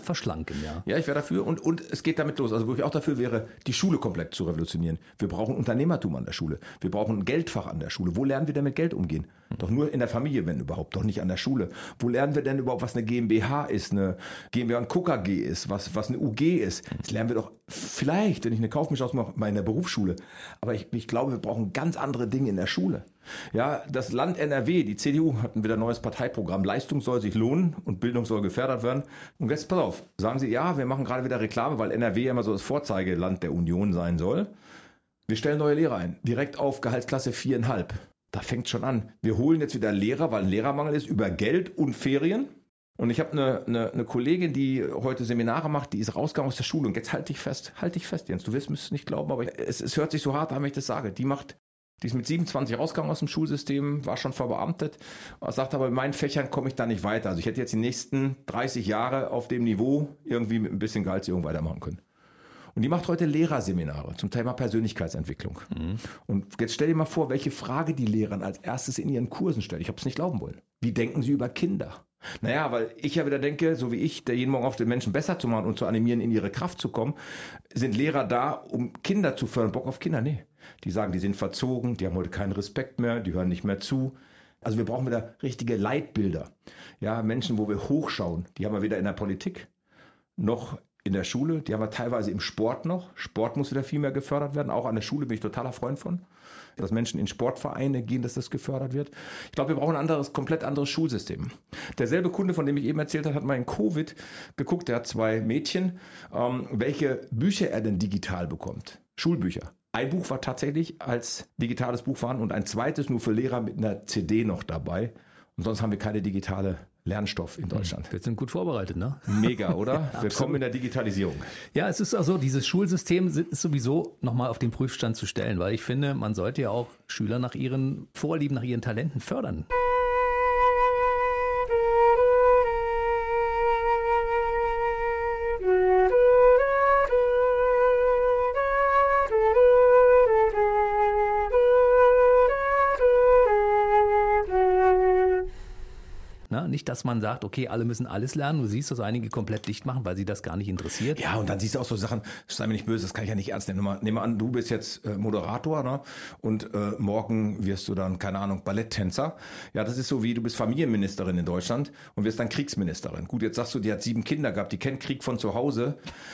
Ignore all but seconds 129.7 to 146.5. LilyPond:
\new Staff \with { instrumentName = "flute" } { \time 4/4 \tempo 4 = 122 b'1 | ais'4 b'4 ais'2~ | ais'1 | fis'4 b'4 cis''4 b'4~ |
b'2 cis''4. a'8 | b'4. a'8 gis'2 | b'2 cis''4 b'4 | gis'2 fis'2 | }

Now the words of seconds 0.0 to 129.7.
verschlanken, ja. Ja, ich wäre dafür und, und es geht damit los. Also wo ich auch dafür wäre, die Schule komplett zu revolutionieren. Wir brauchen Unternehmertum an der Schule. Wir brauchen ein Geldfach an der Schule. Wo lernen wir denn mit Geld umgehen? Doch nur in der Familie, wenn überhaupt, doch nicht an der Schule. Wo lernen wir denn überhaupt, was eine GmbH ist, eine GmbH und KKG ist, was, was eine UG ist? Das lernen wir doch vielleicht, wenn ich eine Kaufmischung mache, mal in der Berufsschule. Aber ich, ich glaube, wir brauchen ganz andere Dinge in der Schule. Ja, das Land NRW, die CDU hatten wieder ein neues Parteiprogramm. Leistung soll sich lohnen und Bildung soll gefördert werden. Und jetzt pass auf, sagen sie, ja, wir machen gerade wieder Reklame, weil NRW immer so das Vorzeigeland der Union sein soll. Wir stellen neue Lehrer ein, direkt auf Gehaltsklasse viereinhalb. Da fängt schon an. Wir holen jetzt wieder Lehrer, weil ein Lehrermangel ist, über Geld und Ferien. Und ich habe eine, eine, eine Kollegin, die heute Seminare macht, die ist rausgegangen aus der Schule. Und jetzt halt dich fest, halt dich fest, Jens. Du wirst es nicht glauben, aber es, es hört sich so hart an, wenn ich das sage. Die macht die ist mit 27 rausgegangen aus dem Schulsystem, war schon verbeamtet, sagt aber, in meinen Fächern komme ich da nicht weiter. Also ich hätte jetzt die nächsten 30 Jahre auf dem Niveau irgendwie mit ein bisschen Gehaltserhöhung weitermachen können. Und die macht heute Lehrerseminare zum Thema Persönlichkeitsentwicklung. Mhm. Und jetzt stell dir mal vor, welche Frage die Lehrern als erstes in ihren Kursen stellen. Ich habe es nicht glauben wollen. Wie denken sie über Kinder? Naja, weil ich ja wieder denke, so wie ich, der jeden Morgen auf den Menschen besser zu machen und zu animieren, in ihre Kraft zu kommen, sind Lehrer da, um Kinder zu fördern. Bock auf Kinder? Nee. Die sagen, die sind verzogen, die haben heute keinen Respekt mehr, die hören nicht mehr zu. Also wir brauchen wieder richtige Leitbilder. Ja, Menschen, wo wir hochschauen, die haben wir weder in der Politik noch in der Schule, die haben wir teilweise im Sport noch. Sport muss wieder viel mehr gefördert werden. Auch an der Schule bin ich totaler Freund von. Dass Menschen in Sportvereine gehen, dass das gefördert wird. Ich glaube, wir brauchen ein anderes, komplett anderes Schulsystem. Derselbe Kunde, von dem ich eben erzählt habe, hat mal in Covid geguckt, der hat zwei Mädchen, ähm, welche Bücher er denn digital bekommt. Schulbücher. Ein Buch war tatsächlich als digitales Buch vorhanden und ein zweites nur für Lehrer mit einer CD noch dabei. Und sonst haben wir keine digitale Lernstoff in Deutschland. Wir sind gut vorbereitet, ne? Mega, oder? Wir kommen in der Digitalisierung. Ja, es ist auch so, dieses Schulsystem ist sowieso nochmal auf den Prüfstand zu stellen, weil ich finde, man sollte ja auch Schüler nach ihren Vorlieben, nach ihren Talenten fördern.